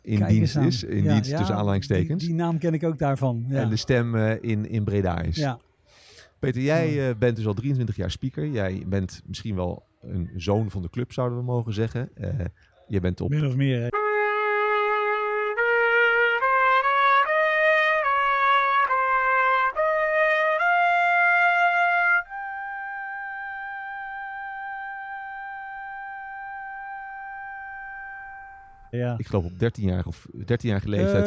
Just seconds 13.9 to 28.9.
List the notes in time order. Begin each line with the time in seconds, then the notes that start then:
13.92 G#4
15.56 A#4
16.40 C5
16.82 C#5
17.25 D#5
18.02 C#5
18.88 C5
19.75 D#5
20.58 F5
22.24 G5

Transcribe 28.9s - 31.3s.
ja. ik geloof op 13 jaar of 13 jaar leeftijd.